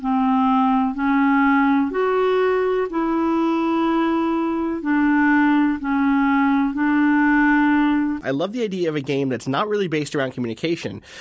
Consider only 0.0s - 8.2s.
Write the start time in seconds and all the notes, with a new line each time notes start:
0.00 C4
0.94 C#4
1.90 F#4
2.90 E4
4.82 D4
5.79 C#4
6.73 D4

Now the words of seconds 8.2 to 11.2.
I love the idea of a game that's not really based around communication,